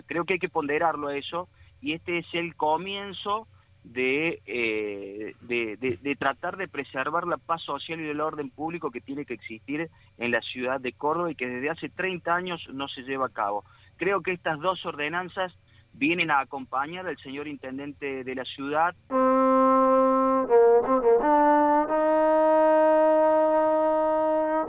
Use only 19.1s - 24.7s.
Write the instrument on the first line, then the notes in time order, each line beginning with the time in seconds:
trombone
19.10 C4
20.47 A#3
20.86 C4
21.01 A#3
21.21 D4
21.88 D#4